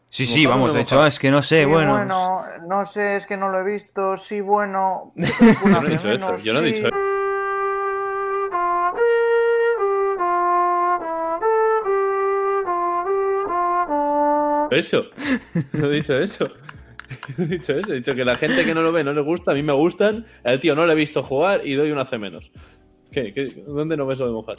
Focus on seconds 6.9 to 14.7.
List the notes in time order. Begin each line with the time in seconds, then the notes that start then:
6.90 G4
8.51 F4
8.97 A#4
9.77 G4
10.18 F4
11.00 E4
11.41 A4
11.84 G4
12.65 F4
13.05 G4
13.48 F4
13.87 D4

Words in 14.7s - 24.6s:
eso. No he dicho eso. He dicho eso. He dicho que la gente que no lo ve no le gusta, a mí me gustan. El tío no le he visto jugar y doy una C menos. ¿Qué? ¿Qué? ¿Dónde no ves lo de mojar?